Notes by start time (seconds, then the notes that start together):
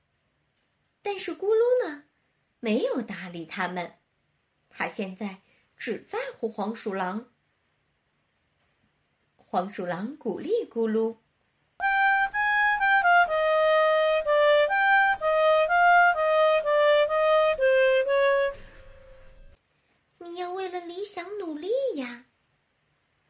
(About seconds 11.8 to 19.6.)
11.80 G5
12.32 G#5
12.79 G5
13.02 F5
13.27 D#5
14.25 D5
14.68 G5
15.20 D#5
15.67 F5
16.14 D#5
16.63 D5
17.07 D#5
17.58 C5
18.05 C#5